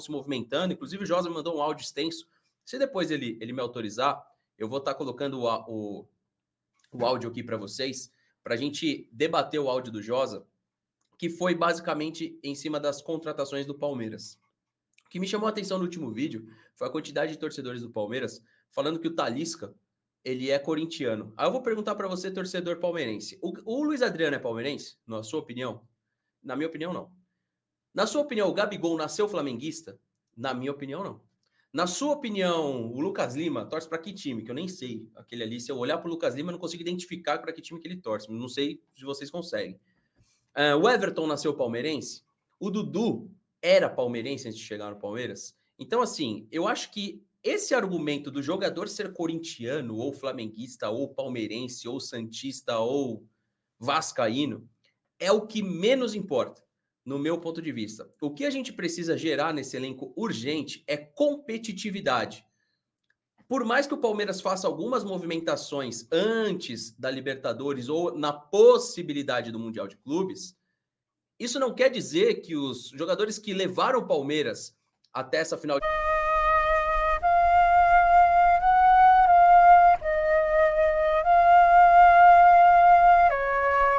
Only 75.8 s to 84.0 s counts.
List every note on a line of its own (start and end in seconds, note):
75.80 77.20 D#5
77.21 78.59 F5
78.59 79.26 F#5
79.26 79.96 F5
80.01 81.23 D#5
81.23 83.30 F5
83.30 83.98 C#5